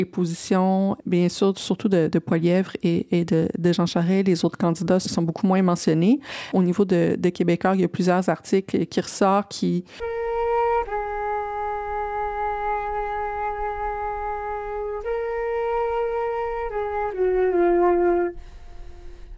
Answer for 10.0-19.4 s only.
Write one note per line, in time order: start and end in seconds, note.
10.00 10.83 A#4
10.86 15.03 G#4
15.03 16.70 A#4
16.70 17.11 G#4
17.13 17.51 F#4
17.51 18.34 F4